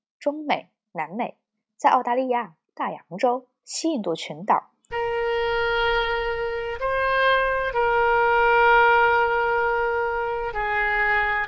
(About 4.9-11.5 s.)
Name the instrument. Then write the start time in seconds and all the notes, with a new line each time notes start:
oboe
4.91 A#4
6.80 C5
7.73 A#4
10.53 G#4